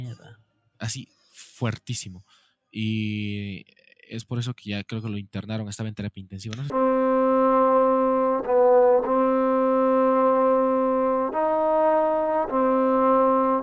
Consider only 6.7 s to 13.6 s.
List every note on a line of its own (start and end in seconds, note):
6.70 8.43 C4
8.45 9.02 B3
9.05 11.32 C4
11.32 12.47 D#4
12.49 13.63 C4